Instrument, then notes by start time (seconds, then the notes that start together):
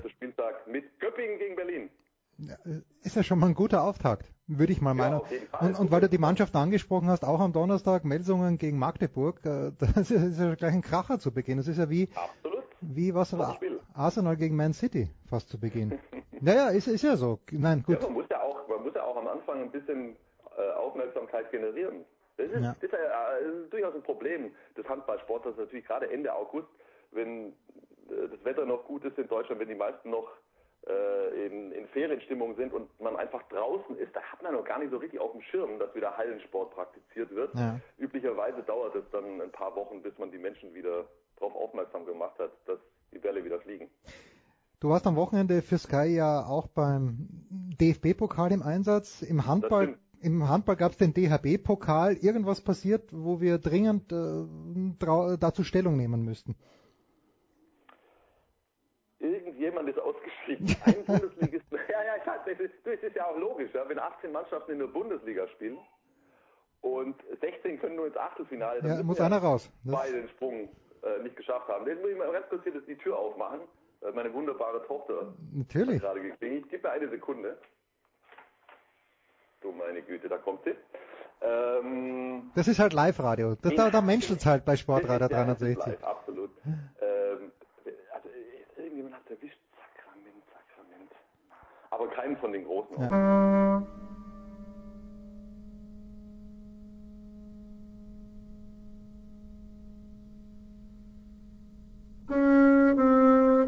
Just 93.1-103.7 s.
bassoon
93.10 G3
93.81 G#3
102.28 C#4
102.96 C4